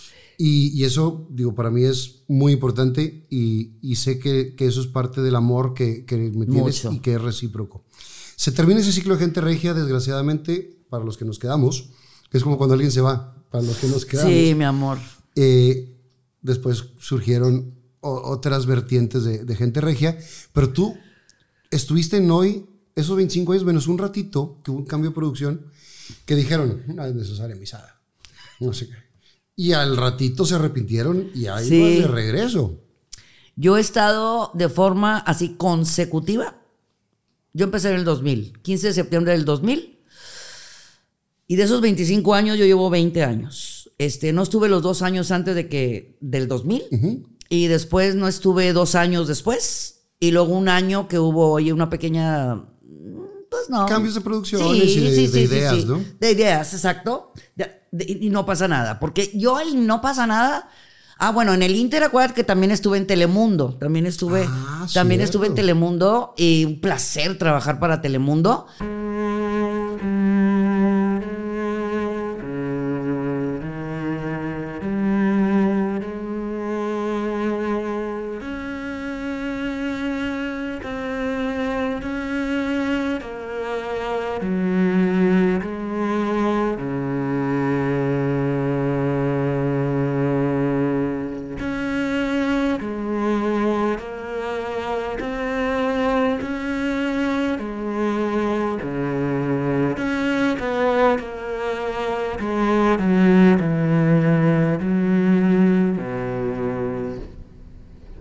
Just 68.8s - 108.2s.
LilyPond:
\new Staff \with { instrumentName = "cello" } { \time 4/4 \tempo 4 = 50 gis4 g4 gis4 cis4 | dis4 g4 gis2 | cis'2 c'4 cis'4 | ais4 fis4 gis4 cis4~ |
cis2. cis'4 | gis4 ais4 c'4 cis'4 | gis4 cis4 cis'8 b8 ais4 | gis8 fis8 e4 fis4 b,4 | }